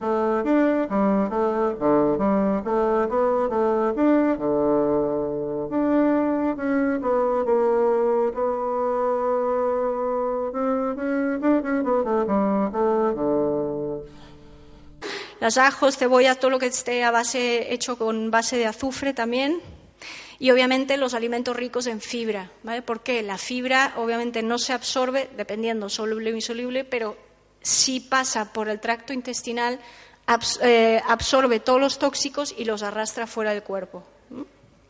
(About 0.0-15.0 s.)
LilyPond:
\new Staff \with { instrumentName = "bassoon" } { \time 4/4 \tempo 4 = 137 a4 d'4 g4 a4 | d4 g4 a4 b4 | a4 d'4 d2~ | d4 d'2 cis'4 |
b4 ais2 b4~ | b1 | c'4 cis'4 d'8 cis'8 b8 a8 | g4 a4 d2 | }